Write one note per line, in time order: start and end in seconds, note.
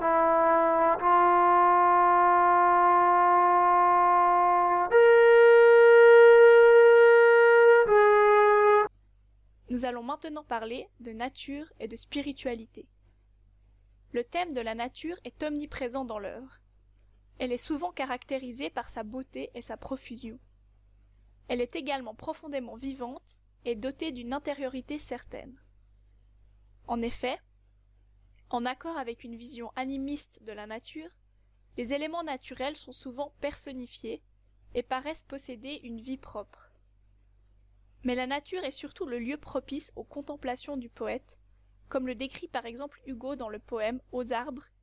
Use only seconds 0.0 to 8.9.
0.00 0.98 E4
0.99 4.90 F4
4.90 7.86 A#4
7.86 8.84 G#4